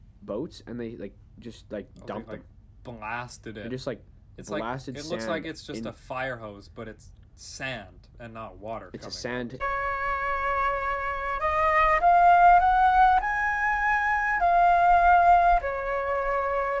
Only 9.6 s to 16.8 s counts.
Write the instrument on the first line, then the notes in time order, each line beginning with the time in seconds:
flute
9.60 C#5
11.39 D#5
12.00 F5
12.59 F#5
13.20 G#5
14.39 F5
15.61 C#5